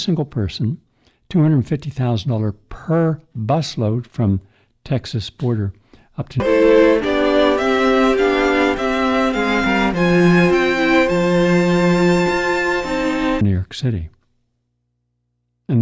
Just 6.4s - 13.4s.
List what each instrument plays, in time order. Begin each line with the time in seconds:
6.40 cello A3, viola E4, violin A4 C5
7.00 cello B3, viola D4, violin G4 D5
7.57 viola C4, cello C4, violin E5
8.17 cello B3, viola D4, violin F5
8.77 cello C4, viola C4, violin E5
9.32 cello G#3, violin G#4 F5
9.64 cello G3, violin A#4
9.93 cello F3, viola F4, violin C5 G#5
10.50 cello C4, violin G5
10.77 viola E4
11.06 cello F3, viola F4, violin A5
12.28 cello F4
12.83 cello C4, viola D#4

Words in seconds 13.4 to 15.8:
New York City. And